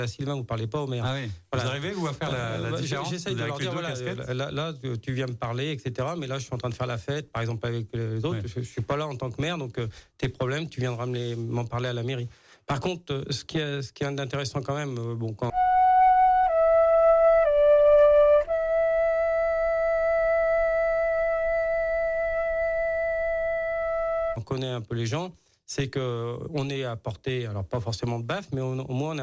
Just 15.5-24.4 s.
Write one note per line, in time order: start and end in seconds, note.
15.50 16.47 F#5
16.47 17.44 E5
17.44 18.43 D5
18.46 24.36 E5